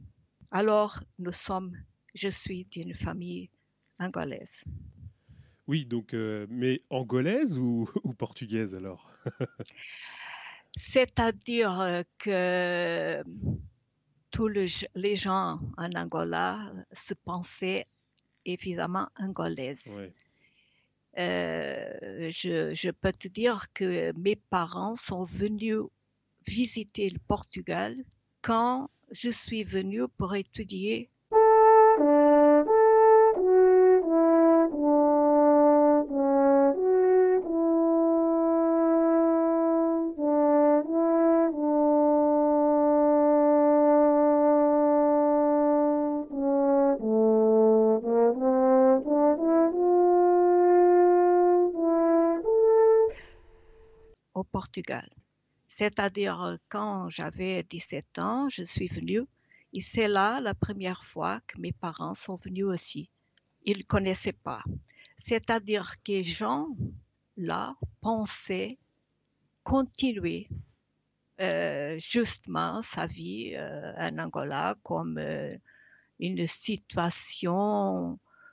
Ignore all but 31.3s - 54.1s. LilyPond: \new Staff \with { instrumentName = "horn" } { \time 4/4 \tempo 4 = 88 a'4 d'4 a'4 fis'4 | e'4 d'2 cis'4 | fis'4 e'2.~ | e'4 d'4 e'4 d'4~ |
d'1~ | d'2 cis'4 a4~ | a8 ais8 c'4 d'8 e'8 f'4~ | f'2 e'4 a'4 | }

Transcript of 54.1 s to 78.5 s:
au Portugal. C'est-à-dire quand j'avais 17 ans, je suis venue et c'est là la première fois que mes parents sont venus aussi. Ils ne connaissaient pas. C'est-à-dire que gens là pensaient continuer euh, justement sa vie euh, en Angola comme euh, une situation,